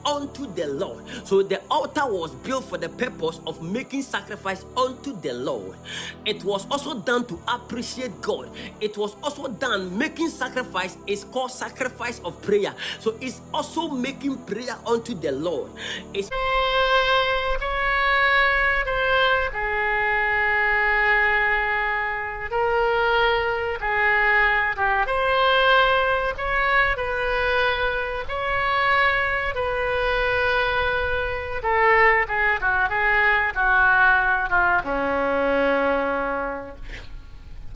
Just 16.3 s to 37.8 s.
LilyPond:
\new Staff \with { instrumentName = "oboe" } { \time 4/4 \tempo 4 = 94 c''2 cis''2 | c''4 gis'2.~ | gis'4.~ gis'16 ais'2 gis'16~ | gis'4~ gis'16 g'8 c''2 cis''16~ |
cis''8. b'2 cis''4~ cis''16~ | cis''8. b'2.~ b'16 | a'4 gis'8 fis'8 gis'4 fis'4~ | fis'8 f'8 cis'2. | }